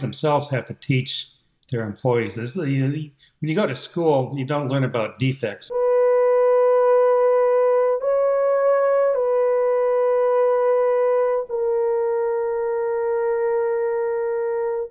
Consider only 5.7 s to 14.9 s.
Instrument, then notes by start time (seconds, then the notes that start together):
horn
5.70 B4
8.00 C#5
9.15 B4
11.48 A#4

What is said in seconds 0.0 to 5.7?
themselves have to teach their employees. you know, when you go to school, you don't learn about defects